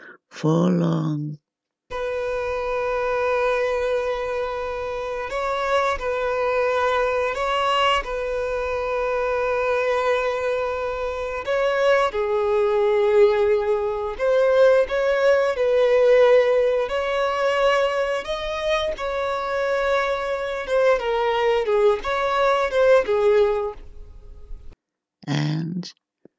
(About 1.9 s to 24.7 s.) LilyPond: \new Staff \with { instrumentName = "violin" } { \time 4/4 \tempo 4 = 88 b'1~ | b'4 cis''4 b'2 | cis''4 b'2.~ | b'2 cis''4 gis'4~ |
gis'2 c''4 cis''4 | b'2 cis''2 | dis''4 cis''2~ cis''8 c''8 | ais'4 gis'8 cis''4 c''8 gis'4 | }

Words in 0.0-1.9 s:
for long